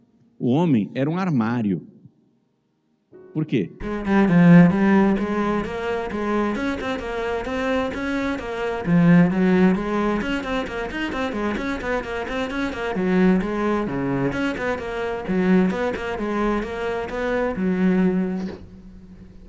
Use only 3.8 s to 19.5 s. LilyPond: \new Staff \with { instrumentName = "cello" } { \time 4/4 \tempo 4 = 131 gis8 g8 f4 g4 gis4 | ais4 gis4 cis'8 c'8 ais4 | c'4 cis'4 ais4 f4 | fis4 gis4 cis'8 c'8 ais8 dis'8 |
c'8 gis8 cis'8 b8 ais8 c'8 cis'8 ais8 | fis4 gis4 cis4 cis'8 b8 | ais4 fis4 b8 ais8 gis4 | ais4 b4 fis2 | }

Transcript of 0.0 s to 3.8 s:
O homem era um armário. Por quê?